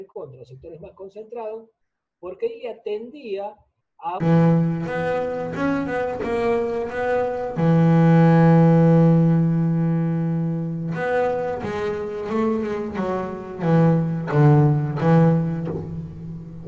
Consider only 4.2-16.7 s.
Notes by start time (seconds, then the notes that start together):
4.20 E3
4.86 B3
5.55 C#4
5.86 B3
6.23 A#3
6.89 B3
7.56 E3
10.94 B3
11.62 G#3
12.29 A3
12.63 G#3
12.95 F#3
13.61 E3
14.31 D3
15.00 E3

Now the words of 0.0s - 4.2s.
en contra, los sectores más concentrados, porque ILIA tendía a